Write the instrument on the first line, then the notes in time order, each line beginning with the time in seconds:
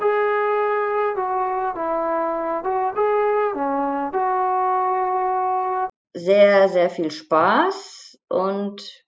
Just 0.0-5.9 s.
trombone
0.00 G#4
1.16 F#4
1.75 E4
2.64 F#4
2.95 G#4
3.54 C#4
4.12 F#4